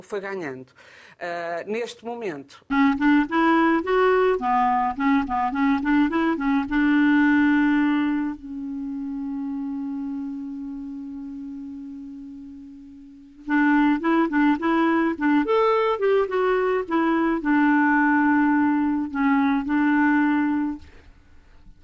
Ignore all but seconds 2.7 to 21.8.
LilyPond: \new Staff \with { instrumentName = "clarinet" } { \time 4/4 \tempo 4 = 106 cis'8 d'8 e'4 fis'4 b4 | cis'8 b8 cis'8 d'8 e'8 cis'8 d'4~ | d'2 cis'2~ | cis'1~ |
cis'2. d'4 | e'8 d'8 e'4 d'8 a'4 g'8 | fis'4 e'4 d'2~ | d'4 cis'4 d'2 | }